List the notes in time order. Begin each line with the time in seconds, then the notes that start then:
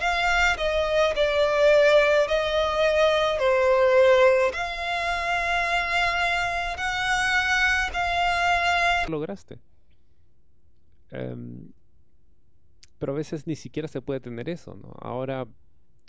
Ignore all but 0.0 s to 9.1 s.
0.00 F5
0.57 D#5
1.15 D5
2.27 D#5
3.39 C5
4.53 F5
6.77 F#5
7.93 F5